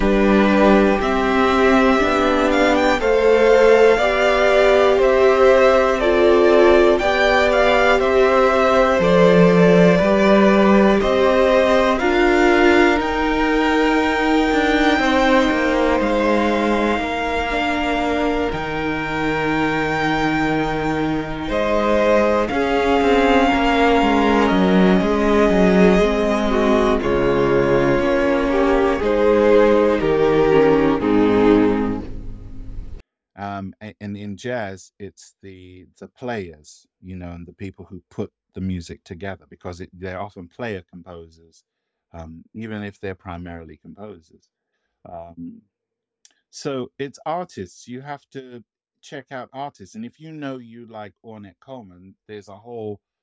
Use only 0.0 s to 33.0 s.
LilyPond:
<<
  \new Staff \with { instrumentName = "violin" } { \time 4/4 \tempo 4 = 60 b'4 e''4. f''16 g''16 f''4~ | f''4 e''4 d''4 g''8 f''8 | e''4 d''2 dis''4 | f''4 g''2. |
f''2~ f''8 g''4.~ | g''4. dis''4 f''4.~ | f''8 dis''2~ dis''8 cis''4~ | cis''4 c''4 ais'4 gis'4 | }
  \new Staff \with { instrumentName = "violin" } { \time 4/4 g'2. c''4 | d''4 c''4 a'4 d''4 | c''2 b'4 c''4 | ais'2. c''4~ |
c''4 ais'2.~ | ais'4. c''4 gis'4 ais'8~ | ais'4 gis'4. fis'8 f'4~ | f'8 g'8 gis'4 g'4 dis'4 | }
  \new Staff \with { instrumentName = "viola" } { \time 4/4 d'4 c'4 d'4 a'4 | g'2 f'4 g'4~ | g'4 a'4 g'2 | f'4 dis'2.~ |
dis'4. d'4 dis'4.~ | dis'2~ dis'8 cis'4.~ | cis'2 c'4 gis4 | cis'4 dis'4. cis'8 c'4 | }
  \new Staff \with { instrumentName = "cello" } { \time 4/4 g4 c'4 b4 a4 | b4 c'2 b4 | c'4 f4 g4 c'4 | d'4 dis'4. d'8 c'8 ais8 |
gis4 ais4. dis4.~ | dis4. gis4 cis'8 c'8 ais8 | gis8 fis8 gis8 fis8 gis4 cis4 | ais4 gis4 dis4 gis,4 | }
>>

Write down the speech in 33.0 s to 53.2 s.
Um, and in jazz, it's the the players, you know, and the people who put the music together because it, they're often player composers, um, even if they're primarily composers. Um, so it's artists. You have to check out artists. And if you know you like Ornette Coleman, there's a whole